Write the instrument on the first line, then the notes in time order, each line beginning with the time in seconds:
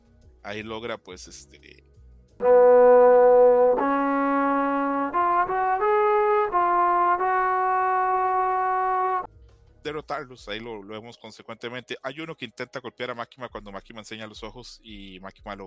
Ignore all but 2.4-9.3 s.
trombone
2.40 B3
3.79 C#4
5.12 F4
5.47 F#4
5.80 G#4
6.52 F4
7.19 F#4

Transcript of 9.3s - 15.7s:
derrotarlos, ahí lo, vemos consecuentemente. Hay uno que intenta golpear a Makima cuando Makima enseña los ojos y Makima lo